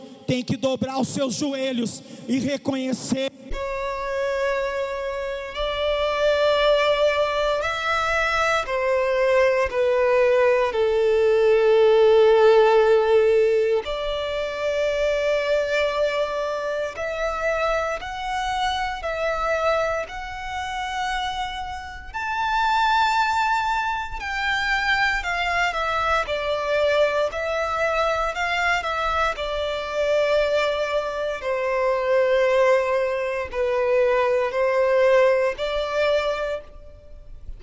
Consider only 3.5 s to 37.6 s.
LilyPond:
\new Staff \with { instrumentName = "violin" } { \time 4/4 \tempo 4 = 58 cis''2 d''2 | e''4 c''4 b'4 a'4~ | a'2 d''2~ | d''4 e''4 fis''4 e''4 |
fis''2 a''2 | g''4 f''8 e''8 d''4 e''4 | f''8 e''8 d''2 c''4~ | c''4 b'4 c''4 d''4 | }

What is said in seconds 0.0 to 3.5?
têm que dobrar os seus joelhos e reconhecer